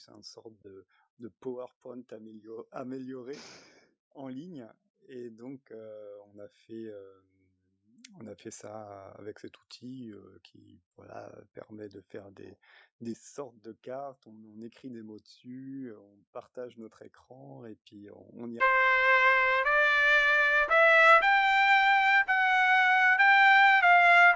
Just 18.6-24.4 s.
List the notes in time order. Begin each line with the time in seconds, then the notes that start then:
18.60 C5
19.64 D5
20.69 E5
21.21 G5
22.27 F#5
23.18 G5
23.82 F5